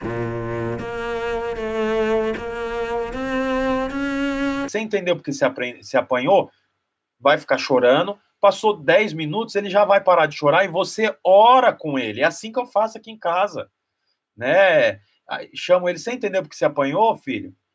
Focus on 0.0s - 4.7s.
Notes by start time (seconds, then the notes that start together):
0.03 A#2
0.79 A#3
1.56 A3
2.37 A#3
3.13 C4
3.90 C#4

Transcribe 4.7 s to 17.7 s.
Você entendeu porque você se apanhou? Vai ficar chorando. Passou 10 minutos, ele já vai parar de chorar e você ora com ele. É assim que eu faço aqui em casa. Né? Chamo ele, você entendeu porque você apanhou, filho?